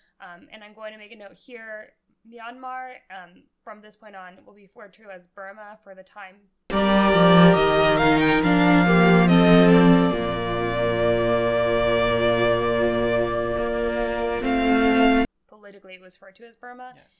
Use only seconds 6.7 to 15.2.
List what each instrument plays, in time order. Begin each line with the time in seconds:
6.70 cello G3, viola G4, violin A#4 D5
7.13 cello F3
7.54 cello D#3, violin D#5
7.97 viola D#4, violin F5
8.20 violin G5
8.42 cello F3, viola D4, violin F5
8.86 viola A#3, violin G4
9.27 viola C4, violin A4 D#5
9.72 violin D5
10.10 cello A#2, viola A#3, violin F4
13.57 cello A#3
14.41 cello A3, viola C4, violin F5